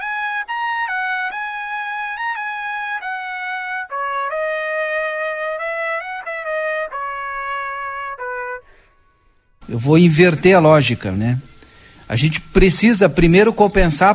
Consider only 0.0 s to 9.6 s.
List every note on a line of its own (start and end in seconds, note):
0.00 0.43 G#5
0.48 0.87 A#5
0.87 1.30 F#5
1.31 2.16 G#5
2.17 2.36 A#5
2.36 3.00 G#5
3.01 3.86 F#5
3.89 4.30 C#5
4.30 5.58 D#5
5.58 6.00 E5
6.00 6.22 F#5
6.25 6.44 E5
6.44 6.87 D#5
6.91 8.18 C#5
8.18 8.61 B4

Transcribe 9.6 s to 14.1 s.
eu vou inverter a lógica, né? A gente precisa primeiro compensar